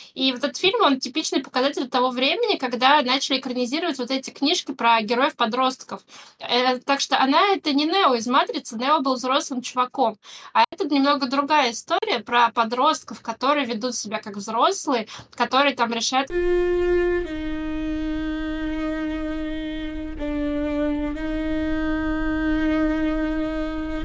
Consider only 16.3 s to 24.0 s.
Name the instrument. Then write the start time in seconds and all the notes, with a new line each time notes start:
viola
16.30 F4
17.25 D#4
20.18 D4
21.14 D#4